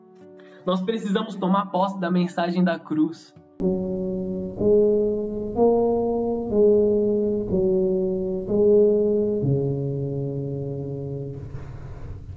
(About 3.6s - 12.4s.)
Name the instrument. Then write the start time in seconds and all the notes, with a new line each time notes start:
tuba
3.60 F#3
4.59 G#3
5.55 A#3
6.50 G#3
7.51 F#3
8.47 G#3
9.42 C#3